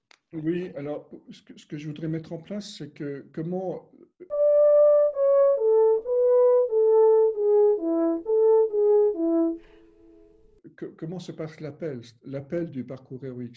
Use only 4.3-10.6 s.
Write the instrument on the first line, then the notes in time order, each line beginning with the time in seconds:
horn
4.30 D5
5.13 C#5
5.57 A4
6.05 B4
6.69 A4
7.34 G#4
7.77 E4
8.25 A4
8.70 G#4
9.14 E4